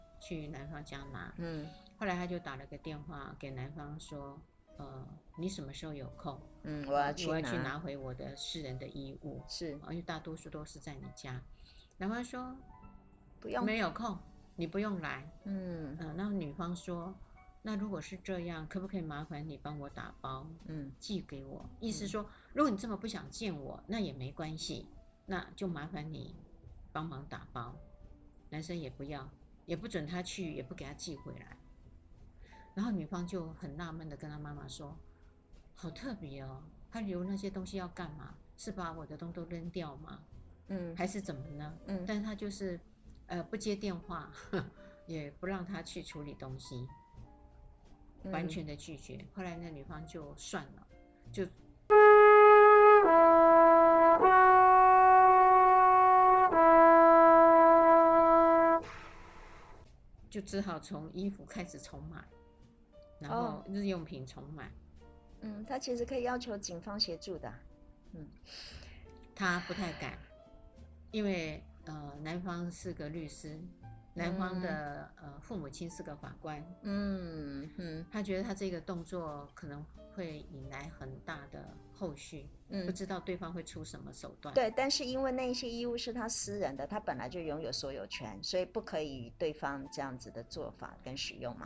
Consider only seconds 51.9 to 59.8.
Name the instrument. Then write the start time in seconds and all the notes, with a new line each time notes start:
trombone
51.90 G#4
53.04 E4
54.21 F#4
56.51 E4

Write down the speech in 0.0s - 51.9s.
去男方家拿。嗯，后来他就打了个电话给男方说。呃，你什么时候有空？嗯，我要去，我要去拿回我的私人的衣物。是，因为大多数都是在你家。男方说不用，没有空，你不用来。嗯，呃，那女方说，那如果是这样，可不可以麻烦你帮我打包，嗯，寄给我？意思说，如果你这么不想见我，那也没关系，那就麻烦你帮忙打包。男生也不要，也不准他去，也不给他寄回来。然后女方就很纳闷的跟他妈妈说：“好特别哦，他留那些东西要干嘛？是把我的东西都扔掉吗？嗯，还是怎么呢？嗯，但是他就是，呃，不接电话，也不让他去处理东西，完全的拒绝。后来那女方就算了，就